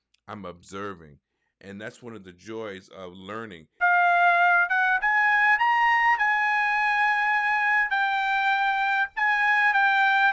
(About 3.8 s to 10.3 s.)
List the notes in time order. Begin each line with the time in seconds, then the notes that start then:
3.80 F5
4.69 F#5
5.01 G#5
5.58 A#5
6.18 G#5
7.90 G5
9.16 G#5
9.73 G5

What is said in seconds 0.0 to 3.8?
I'm observing. And that's one of the joys of learning.